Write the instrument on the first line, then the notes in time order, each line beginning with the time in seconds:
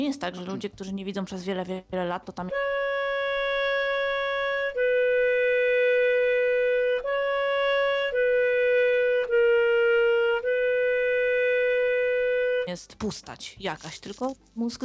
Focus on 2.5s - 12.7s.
clarinet
2.50 C#5
4.74 B4
7.03 C#5
8.12 B4
9.28 A#4
10.42 B4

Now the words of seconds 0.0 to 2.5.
jest tak, że ludzie, którzy nie widzą przez wiele, wiele lat, to tam